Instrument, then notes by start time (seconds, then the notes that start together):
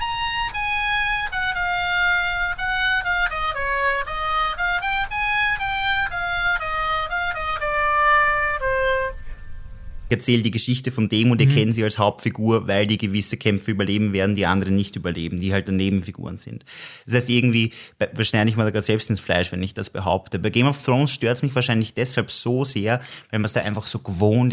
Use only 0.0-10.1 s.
oboe
0.00 A#5
0.54 G#5
1.31 F#5
1.54 F5
2.58 F#5
3.04 F5
3.30 D#5
3.54 C#5
4.06 D#5
4.57 F5
4.81 G5
5.10 G#5
5.59 G5
6.10 F5
6.59 D#5
7.09 F5
7.34 D#5
7.60 D5
8.60 C5